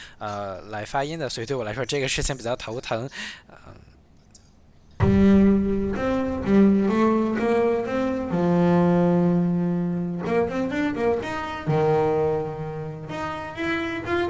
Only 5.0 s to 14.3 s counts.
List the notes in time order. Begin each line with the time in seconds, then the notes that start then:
5.00 G3
5.95 C4
6.44 G3
6.89 A3
7.38 A#3
7.85 C4
8.31 F3
10.26 A#3
10.48 C4
10.70 D4
10.95 A#3
11.22 D#4
11.67 D#3
13.09 D#4
13.55 E4
14.05 F4